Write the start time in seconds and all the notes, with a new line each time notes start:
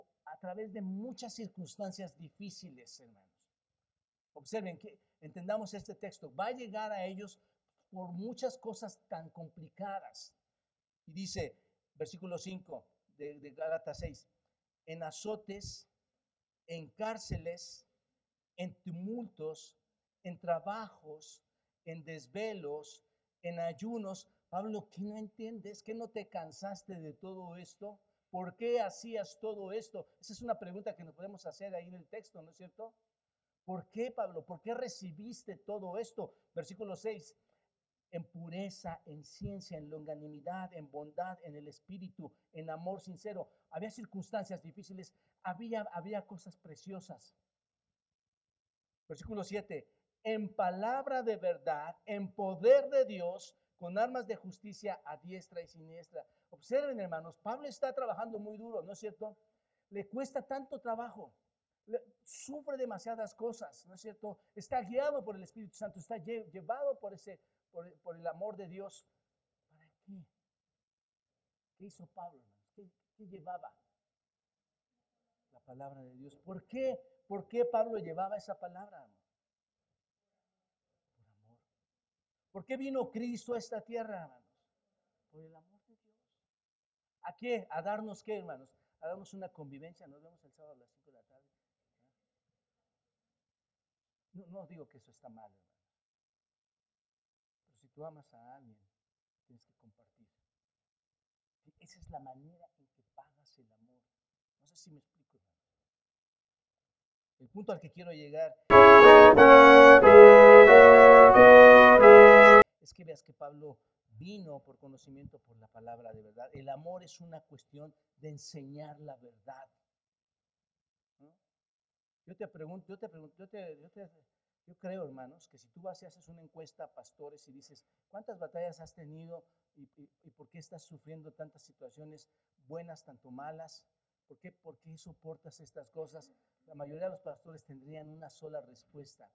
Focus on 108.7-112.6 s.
108.70 C#4 E4 G#4 C#5
109.02 B3 D#4
109.36 A#3 C#4 C#5 F#5
110.02 G#3 G#4 B4 E5
110.66 A#3 F#4 C#5
111.33 B3 B4 D#5
111.98 G#3 G#4 E5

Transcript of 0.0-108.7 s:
a través de muchas circunstancias difíciles, hermanos. Observen que entendamos este texto. Va a llegar a ellos por muchas cosas tan complicadas. Y dice, versículo 5 de, de Gálatas 6, en azotes, en cárceles, en tumultos, en trabajos, en desvelos, en ayunos. Pablo, ¿qué no entiendes? ¿Que no te cansaste de todo esto? ¿Por qué hacías todo esto? Esa es una pregunta que nos podemos hacer ahí en el texto, ¿no es cierto? ¿Por qué, Pablo? ¿Por qué recibiste todo esto? Versículo 6. En pureza, en ciencia, en longanimidad, en bondad, en el espíritu, en amor sincero. Había circunstancias difíciles, había, había cosas preciosas. Versículo 7 en palabra de verdad, en poder de Dios, con armas de justicia a diestra y siniestra. Observen, hermanos, Pablo está trabajando muy duro, ¿no es cierto? Le cuesta tanto trabajo, sufre demasiadas cosas, ¿no es cierto? Está guiado por el Espíritu Santo, está llevado por, ese, por, el amor de Dios. ¿Para qué? ¿Qué hizo Pablo? ¿Qué, ¿Qué, llevaba? La palabra de Dios. ¿Por qué? ¿Por qué Pablo llevaba esa palabra, hermanos? ¿Por qué vino Cristo a esta tierra, hermanos? Por el amor de Dios. ¿A qué? A darnos qué, hermanos? A darnos una convivencia. Nos vemos el sábado a las 5 de la tarde. No, digo que eso está mal, hermanos. Pero si tú amas a alguien, tienes que compartir. Esa es la manera en que pagas el amor. No sé si me explico, hermanos. El punto al que quiero llegar